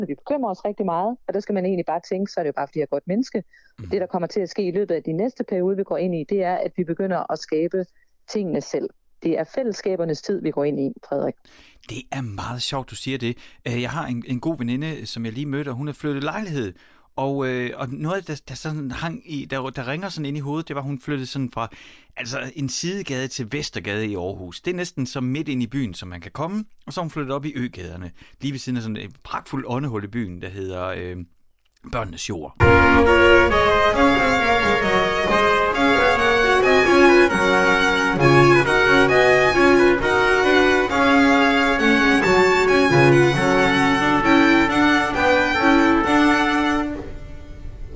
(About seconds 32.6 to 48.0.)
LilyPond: <<
  \new Staff \with { instrumentName = "violin" } { \time 4/4 \tempo 4 = 134 ais'4 cis''4 dis''4 f''4~ | f''4 dis''2 f''4 | fis''4 gis''4. fis''4.~ | fis''8 gis''4 fis''4 gis''4.~ |
gis''8 fis''2 f''4.~ | f''8 fis''4 a''4 gis''4 fis''8~ | fis''2 g''4 fis''4 | g''2 fis''2 | }
  \new Staff \with { instrumentName = "trumpet" } { \time 4/4 f'4 ais'4 cis''8 c''8 cis''4~ | cis''2 c''4 cis''4~ | cis''4 dis''8 cis''8 b'8 ais'4.~ | ais'8 cis''8. b'16 ais'4 dis''4 cis''8 |
b'8 ais'4 b'4 cis''4.~ | cis''2. b'4 | a'1 | b'4 a'2. | }
  \new Staff \with { instrumentName = "viola" } { \time 4/4 cis'4 f'4 gis'2 | ais'2 gis'2~ | gis'8 fis'4 f'4 cis'4.~ | cis'8 f'4 fis'2 f'8~ |
f'8 fis'2 gis'4.~ | gis'8 cis'4 fis'4. f'4 | cis'4. d'8 e'4 d'4~ | d'4 e'4 d'2 | }
  \new Staff \with { instrumentName = "double bass" } { \time 4/4 ais2 gis4 cis'8 c'8 | ais8 gis8 fis4 gis4 cis'8 b8 | ais4 c'8 cis'4 fis4.~ | fis8 cis4 dis'8 cis'8 b4 cis'8~ |
cis'8 dis'4 d'4 cis'4.~ | cis'8 a8 gis8 fis4 cis'8 cis4 | fis2 cis'4 d'4 | b4 cis'4 d'2 | }
>>